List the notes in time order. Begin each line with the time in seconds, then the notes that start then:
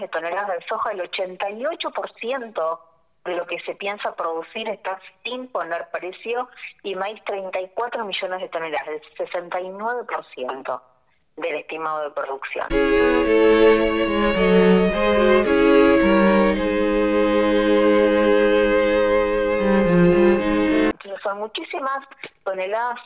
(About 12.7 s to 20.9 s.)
12.70 C#4 E4 G#4 C#5
12.98 B3
13.24 A3 A4
13.80 C#5
14.07 G#3
14.34 F#3 A4 D#5
14.92 G#3 G#4 C5
15.17 F#4
15.44 C#4 E4 G#4 C#5
16.00 G3 A#4
16.25 D#4
16.55 G#3 G#4 C5
19.58 G3
19.84 F3 F4
20.15 G3
20.39 G#3 D#4
20.69 A3 F#4